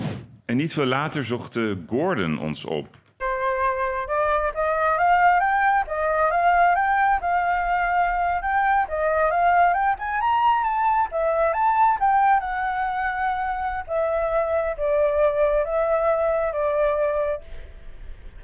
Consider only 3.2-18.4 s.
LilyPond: \new Staff \with { instrumentName = "flute" } { \time 4/4 \tempo 4 = 135 c''2 d''4 dis''4 | f''4 g''4 dis''4 f''4 | g''4 f''2~ f''8. g''16~ | g''8. dis''4 f''4 g''8 gis''8 ais''16~ |
ais''8. a''4 e''4 a''4 g''16~ | g''8. fis''2.~ fis''16 | e''2 d''2 | e''2 d''2 | }